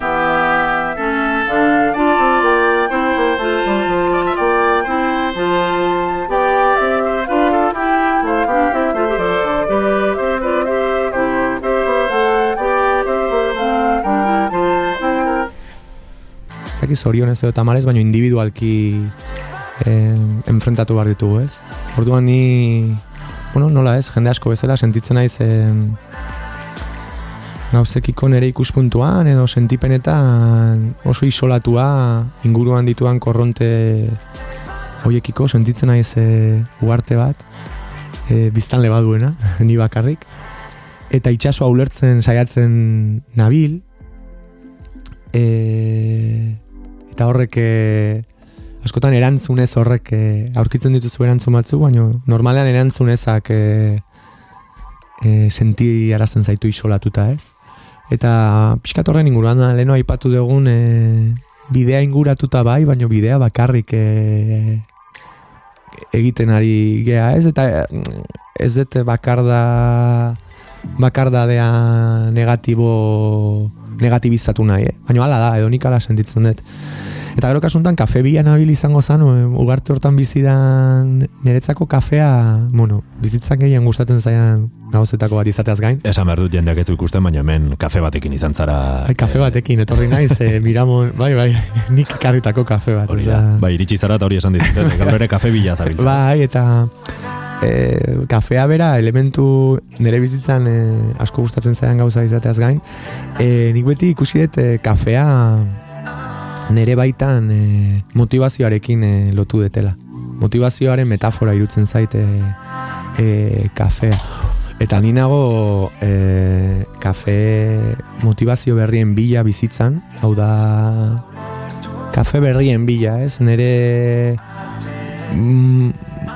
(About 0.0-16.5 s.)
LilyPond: <<
  \new Staff \with { instrumentName = "flute" } { \time 4/4 \tempo 4 = 124 e''2. f''4 | a''4 g''2 a''4~ | a''4 g''2 a''4~ | a''4 g''4 e''4 f''4 |
g''4 f''4 e''4 d''4~ | d''4 e''8 d''8 e''4 c''4 | e''4 fis''4 g''4 e''4 | f''4 g''4 a''4 g''4 | }
  \new Staff \with { instrumentName = "oboe" } { \time 4/4 g'2 a'2 | d''2 c''2~ | c''8 d''16 e''16 d''4 c''2~ | c''4 d''4. c''8 b'8 a'8 |
g'4 c''8 g'4 c''4. | b'4 c''8 b'8 c''4 g'4 | c''2 d''4 c''4~ | c''4 ais'4 c''4. ais'8 | }
  \new Staff \with { instrumentName = "clarinet" } { \time 4/4 b2 cis'4 d'4 | f'2 e'4 f'4~ | f'2 e'4 f'4~ | f'4 g'2 f'4 |
e'4. d'8 e'8 f'16 g'16 a'4 | g'4. f'8 g'4 e'4 | g'4 a'4 g'2 | c'4 d'8 e'8 f'4 e'4 | }
  \new Staff \with { instrumentName = "bassoon" } { \time 4/4 e2 a4 d4 | d'8 c'8 ais4 c'8 ais8 a8 g8 | f4 ais4 c'4 f4~ | f4 b4 c'4 d'4 |
e'4 a8 b8 c'8 a8 f8 d8 | g4 c'2 c4 | c'8 b8 a4 b4 c'8 ais8 | a4 g4 f4 c'4 | }
>>